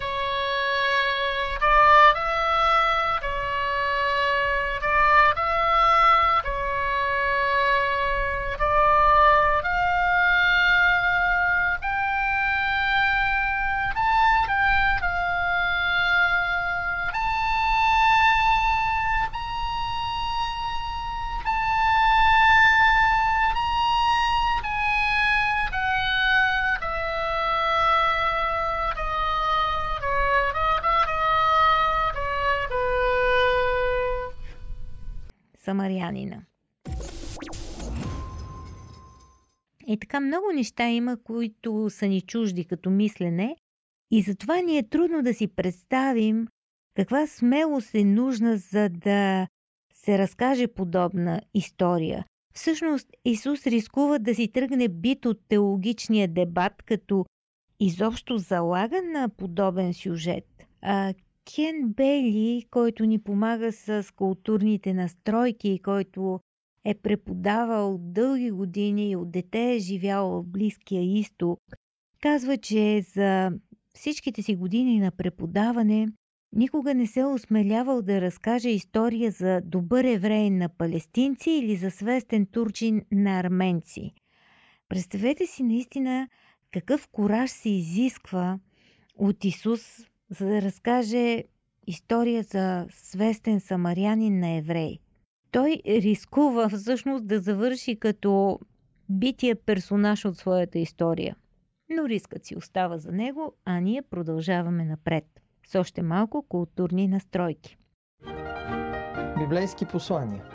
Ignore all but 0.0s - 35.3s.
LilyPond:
\new Staff \with { instrumentName = "oboe" } { \time 4/4 \tempo 4 = 56 cis''4. d''8 e''4 cis''4~ | cis''8 d''8 e''4 cis''2 | d''4 f''2 g''4~ | g''4 a''8 g''8 f''2 |
a''2 ais''2 | a''2 ais''4 gis''4 | fis''4 e''2 dis''4 | cis''8 dis''16 e''16 dis''4 cis''8 b'4. | }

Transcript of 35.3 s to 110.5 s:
самарянина. И така много неща има, които са ни чужди като мислене и затова ни е трудно да си представим каква смелост е нужна за да се разкаже подобна история. Всъщност Исус рискува да си тръгне бит от теологичния дебат, като изобщо залага на подобен сюжет. А, Кен Бейли, който ни помага с културните настройки и който е преподавал дълги години и от дете е живял в Близкия изток, казва, че за всичките си години на преподаване никога не се е осмелявал да разкаже история за добър евреин на палестинци или за свестен турчин на арменци. Представете си наистина какъв кораж се изисква от Исус, за да разкаже история за свестен самарянин на еврей. Той рискува всъщност да завърши като бития персонаж от своята история. Но рискът си остава за него, а ние продължаваме напред с още малко културни настройки. Библейски послания.